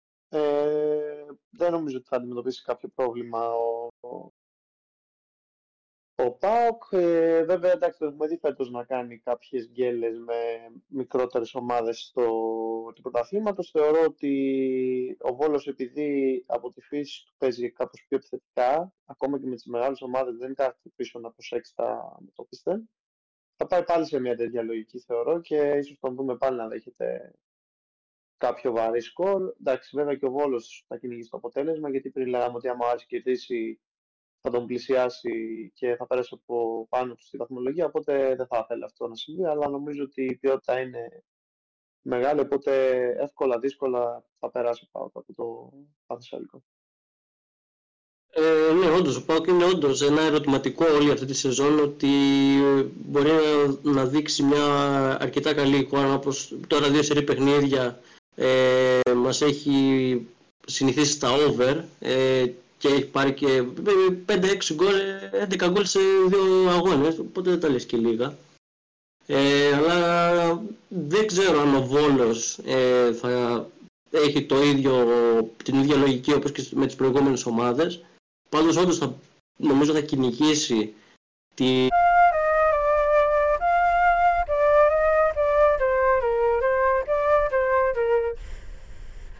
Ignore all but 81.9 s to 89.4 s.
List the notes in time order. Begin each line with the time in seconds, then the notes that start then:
81.90 F5
82.31 D#5
82.72 D5
83.59 F5
84.47 D5
84.89 D#5
85.35 D5
85.79 C5
86.20 A#4
86.61 C5
87.07 D5
87.51 C5
87.94 A#4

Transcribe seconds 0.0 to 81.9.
Ε, δεν νομίζω ότι θα αντιμετωπίσει κάποιο πρόβλημα ο, ο ΠΑΟΚ. Ε, βέβαια, εντάξει, το έχουμε δει φέτος να κάνει κάποιες γκέλες με μικρότερες ομάδες στο του πρωταθλήματος. Θεωρώ ότι ο Βόλος επειδή από τη φύση του παίζει κάπως πιο επιθετικά, ακόμα και με τις μεγάλες ομάδες δεν κάθεται πίσω να προσέξει τα μετωπίστε. Θα πάει πάλι σε μια τέτοια λογική θεωρώ και ίσως τον δούμε πάλι να δέχεται κάποιο βαρύ σκορ. Εντάξει, βέβαια και ο Βόλος θα κυνηγήσει το αποτέλεσμα γιατί πριν λέγαμε ότι άμα άρεσε κερδίσει θα τον πλησιάσει και θα περάσει από πάνω του στη βαθμολογία, οπότε δεν θα ήθελε αυτό να συμβεί, αλλά νομίζω ότι η ποιότητα είναι μεγάλη, οπότε εύκολα, δύσκολα θα περάσει πάνω από το Πανθεσσαλικό. Ε, ναι, όντως, ο Πάοκ είναι όντως ένα ερωτηματικό όλη αυτή τη σεζόν ότι μπορεί να, να δείξει μια αρκετά καλή εικόνα όπως τώρα δύο σερή παιχνίδια ε, μας έχει συνηθίσει στα over ε, και έχει πάρει και 5-6 γκολ, 11 γκολ σε δύο αγώνες, οπότε δεν τα λες και λίγα. Ε, αλλά δεν ξέρω αν ο Βόλος ε, θα έχει το ίδιο, την ίδια λογική όπως και με τις προηγούμενες ομάδες. Πάντως όντως θα, νομίζω θα κυνηγήσει τη